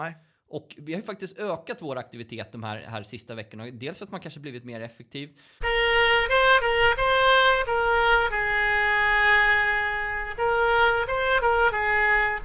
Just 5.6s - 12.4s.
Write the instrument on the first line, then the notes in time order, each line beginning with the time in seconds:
oboe
5.62 A#4
6.28 C5
6.61 A#4
6.97 C5
7.66 A#4
8.30 G#4
10.38 A#4
11.07 C5
11.41 A#4
11.71 G#4